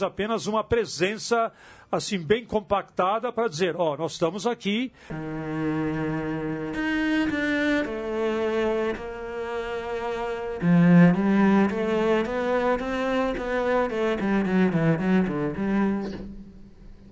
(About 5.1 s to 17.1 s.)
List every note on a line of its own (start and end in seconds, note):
5.10 6.73 D#3
6.73 7.28 D#4
7.29 7.84 D4
7.84 8.95 A3
8.95 10.60 A#3
10.61 11.14 F3
11.14 11.69 G3
11.70 12.25 A3
12.25 12.79 B3
12.79 13.34 C4
13.37 13.90 B3
13.90 14.17 A3
14.20 14.45 G3
14.45 14.72 F#3
14.72 14.99 E3
14.99 15.26 F#3
15.27 15.54 D3
15.56 16.11 G3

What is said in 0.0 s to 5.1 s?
apenas uma presença assim bem compactada para dizer, ó, oh, nós estamos aqui,